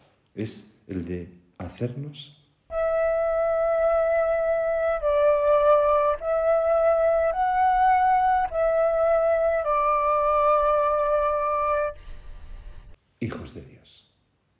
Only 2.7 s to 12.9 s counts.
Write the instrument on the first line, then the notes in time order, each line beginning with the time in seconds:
flute
2.70 E5
5.00 D5
6.20 E5
7.32 F#5
8.50 E5
9.64 D5